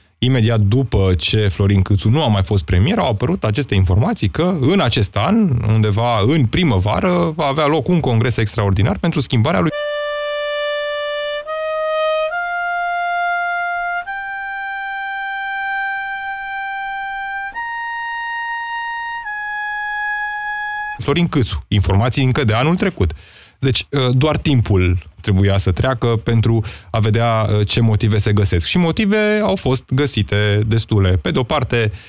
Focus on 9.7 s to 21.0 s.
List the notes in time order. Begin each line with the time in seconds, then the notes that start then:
9.70 D5
11.45 D#5
12.30 F5
14.05 G5
17.53 A#5
19.23 G#5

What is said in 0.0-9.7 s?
imediat după ce Florin Câțu nu a mai fost premier, au apărut aceste informații că în acest an, undeva în primăvară, va avea loc un congres extraordinar pentru schimbarea lui